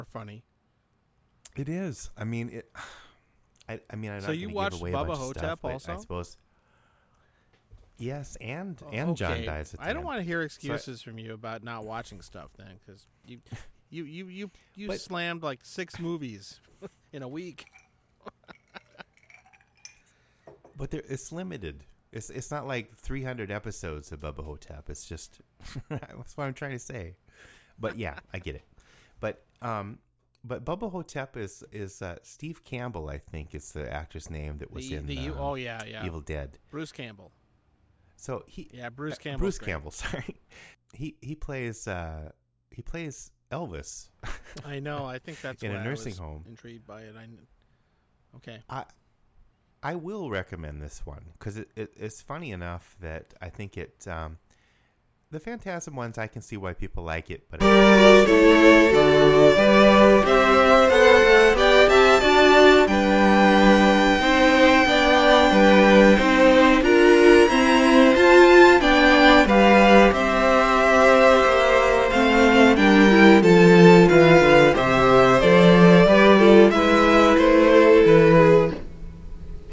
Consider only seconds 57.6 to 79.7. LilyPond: <<
  \new Staff \with { instrumentName = "violin" } { \time 4/4 \tempo 4 = 91 d''4 cis''4 d''2 | e''4 fis''4 g''8 a''4. | g''1~ | g''2 ais''2 |
a''4 g''4 f''4 e''4~ | e''2 f''4 g''4 | a''4 f''4 e''4 d''4~ | d''4 e''4 c''4 b'4 | }
  \new Staff \with { instrumentName = "violin" } { \time 4/4 ais'4 a'2 b'4 | c''2 d''8 e''8 d''4 | b'2 c''4 d''4 | b'4 c''4 ais'4 c''4~ |
c''4 d''4 b'4 c''4~ | c''2. ais'4 | a'4 b'4 c''2 | b'8 a'8 b'4. a'4 gis'8 | }
  \new Staff \with { instrumentName = "viola" } { \time 4/4 g'8 fis'8 e'4 fis'4 g'4~ | g'4 a'4 g'4 fis'4 | d'2 dis'4 d'4~ | d'4 dis'4 f'4 c'4 |
f'4 d'4 g'2~ | g'2 c'4 d'8 e'8 | f'2 g'4 a'4 | g'8 f'8 e'2. | }
  \new Staff \with { instrumentName = "cello" } { \time 4/4 g4 a4 d4 g4 | c'4 b8 a8 b8 c'8 d'4 | g2 c'4 b4 | g4 c'4 d'4 e'4 |
f'4 b4 g4 c'4~ | c'4 ais4 a4 g4 | f4 e8 d8 c4 f4 | g4 gis4 a4 e4 | }
>>